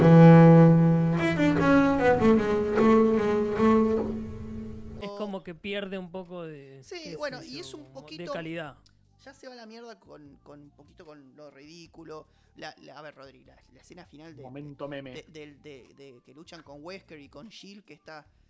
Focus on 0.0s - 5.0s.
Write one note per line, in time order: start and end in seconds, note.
0.00 1.19 E3
1.19 1.36 E4
1.36 1.56 D4
1.59 1.99 C#4
1.99 2.19 B3
2.19 2.37 A3
2.37 2.77 G#3
2.79 3.17 A3
3.17 3.57 G#3
3.58 3.98 A3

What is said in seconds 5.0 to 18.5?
Es como que pierde un poco de. Sí, bueno, y es un poquito- De calidad. ya se va a la mierda con, con un poquito con lo ridículo. La, la- a ver, Rodri, la, la escena final de, Momento meme. de, del- de- de que luchan con Wesker y con Jill, que está